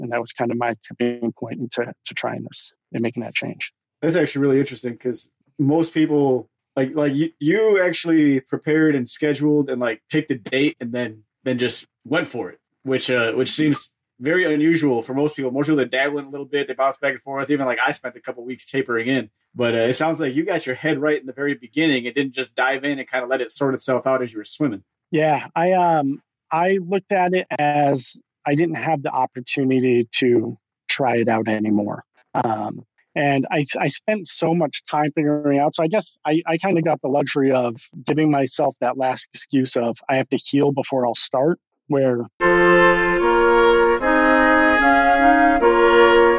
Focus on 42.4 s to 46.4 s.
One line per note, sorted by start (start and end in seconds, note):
42.40 43.20 F3
42.40 44.00 F4
42.40 43.20 A4
42.40 43.19 C5
43.19 43.99 A#3
43.19 44.01 A#4
43.19 43.99 C#5
43.99 44.79 C4
43.99 44.77 D#4
43.99 45.60 G#4
43.99 44.80 D#5
44.77 45.17 C#4
44.77 45.60 C#4
44.77 45.61 F5
45.18 45.58 D#4
45.60 46.39 A#3
45.60 46.39 F4
45.60 46.39 A#4
45.60 46.39 C#5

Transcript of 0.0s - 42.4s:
And that was kind of my tipping point into to trying this and making that change. That's actually really interesting because most people like like you, you actually prepared and scheduled and like picked a date and then then just went for it, which uh which seems very unusual for most people. Most people that dabble in a little bit, they bounce back and forth. Even like I spent a couple weeks tapering in, but uh, it sounds like you got your head right in the very beginning and didn't just dive in and kind of let it sort itself out as you were swimming. Yeah, I um I looked at it as I didn't have the opportunity to try it out anymore. Um, and I, I spent so much time figuring out. So I guess I, I kind of got the luxury of giving myself that last excuse of I have to heal before I'll start, where